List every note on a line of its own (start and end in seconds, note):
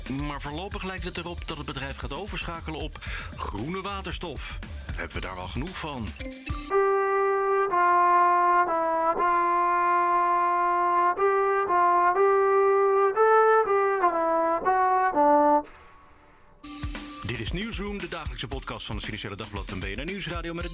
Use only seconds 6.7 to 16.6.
6.70 7.69 G4
7.70 8.67 F4
8.67 9.16 E4
9.17 11.16 F4
11.17 11.67 G4
11.67 12.15 F4
12.15 13.14 G4
13.15 13.65 A4
13.66 14.01 G4
14.01 14.12 F4
14.12 14.61 E4
14.65 15.13 F#4
15.13 15.63 D4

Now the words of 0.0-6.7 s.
maar voorlopig lijkt het erop dat het bedrijf gaat overschakelen op groene waterstof. Hebben we daar wel genoeg van?